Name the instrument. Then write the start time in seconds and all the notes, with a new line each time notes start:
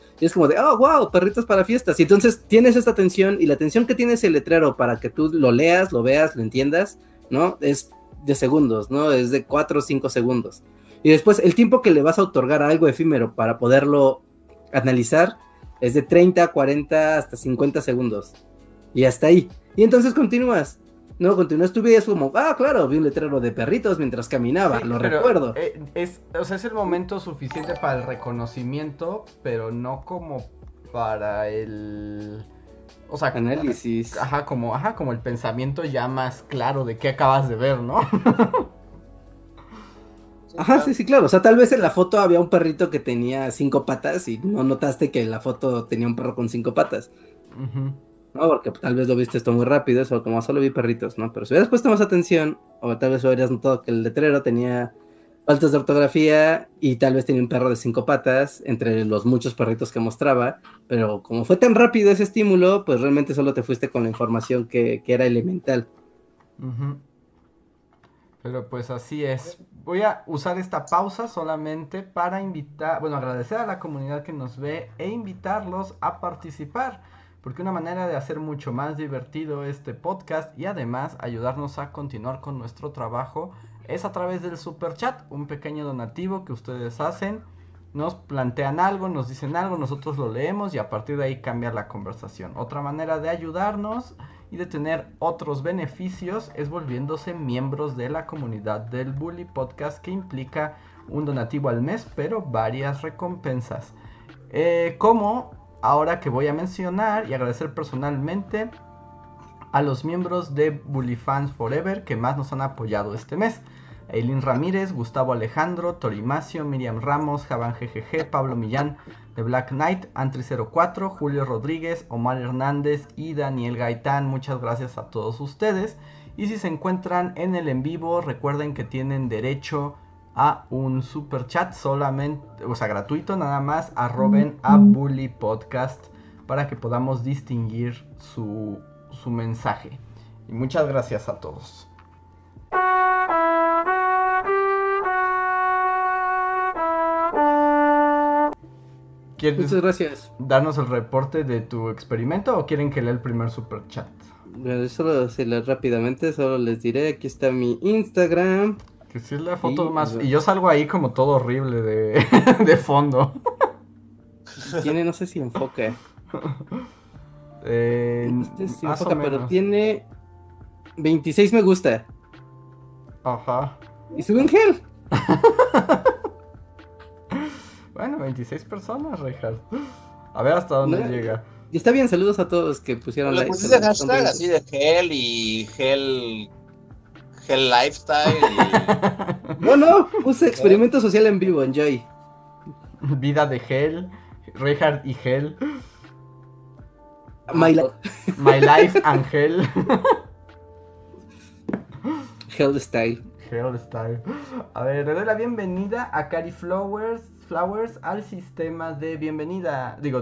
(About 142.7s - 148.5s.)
trombone
142.73 F#4
143.29 E4
143.86 F#4
144.44 G4
145.04 F#4
146.75 E4
147.35 D4